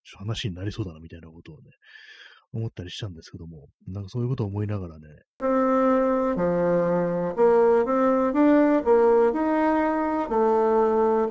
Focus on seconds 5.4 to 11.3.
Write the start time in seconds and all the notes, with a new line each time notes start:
5.40 C4
6.36 F3
7.36 A#3
7.85 C4
8.33 D4
8.85 A#3
9.32 D#4
10.29 A3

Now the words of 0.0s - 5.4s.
話になりそうだなみたいなことをね、思ったりしたんですけども、なんかそういうことを思いながらね、